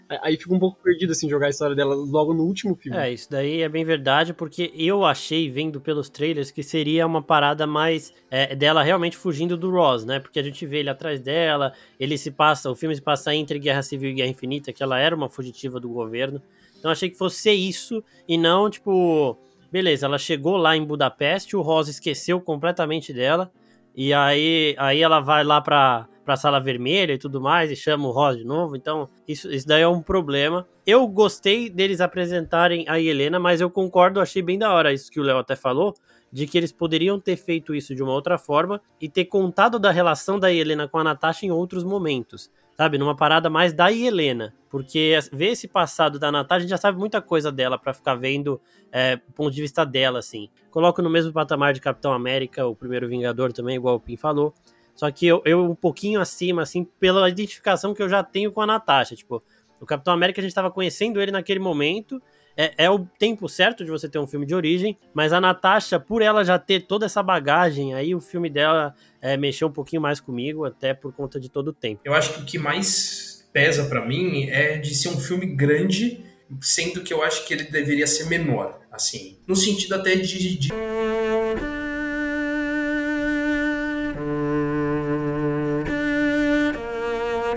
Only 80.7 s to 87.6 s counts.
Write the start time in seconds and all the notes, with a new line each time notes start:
80.70 A3
81.60 D4
84.14 D3
85.88 D4
86.74 A#3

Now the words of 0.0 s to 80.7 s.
Aí fica um pouco perdido, assim, jogar a história dela logo no último filme. É, isso daí é bem verdade, porque eu achei, vendo pelos trailers, que seria uma parada mais é, dela realmente fugindo do Ross, né? Porque a gente vê ele atrás dela, ele se passa, o filme se passa entre Guerra Civil e Guerra Infinita, que ela era uma fugitiva do governo. Então achei que fosse isso e não, tipo, beleza, ela chegou lá em Budapeste, o Ross esqueceu completamente dela, e aí, aí ela vai lá pra pra sala vermelha e tudo mais, e chama o Ross de novo, então isso, isso daí é um problema. Eu gostei deles apresentarem a Helena, mas eu concordo, achei bem da hora isso que o Léo até falou, de que eles poderiam ter feito isso de uma outra forma e ter contado da relação da Helena com a Natasha em outros momentos sabe? Numa parada mais da Helena. Porque ver esse passado da Natasha, a gente já sabe muita coisa dela para ficar vendo é, o ponto de vista dela, assim. Coloco no mesmo patamar de Capitão América, o primeiro Vingador também, igual o Pim falou. Só que eu, eu um pouquinho acima, assim, pela identificação que eu já tenho com a Natasha. Tipo, o Capitão América a gente estava conhecendo ele naquele momento. É, é, o tempo certo de você ter um filme de origem, mas a Natasha, por ela já ter toda essa bagagem, aí o filme dela é, mexeu um pouquinho mais comigo, até por conta de todo o tempo. Eu acho que o que mais pesa para mim é de ser um filme grande, sendo que eu acho que ele deveria ser menor, assim, no sentido até de, de